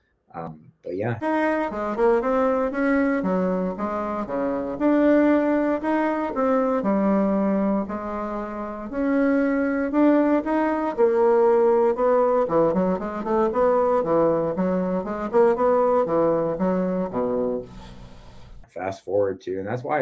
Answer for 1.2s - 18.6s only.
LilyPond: \new Staff \with { instrumentName = "bassoon" } { \time 4/4 \tempo 4 = 117 dis'4 gis8 ais8 c'4 cis'4 | fis4 gis4 cis4 d'4~ | d'4 dis'4 c'4 g4~ | g4 gis2 cis'4~ |
cis'4 d'4 dis'4 ais4~ | ais4 b4 e8 fis8 gis8 a8 | b4 e4 fis4 gis8 ais8 | b4 e4 fis4 b,4 | }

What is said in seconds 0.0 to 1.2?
Um, but yeah,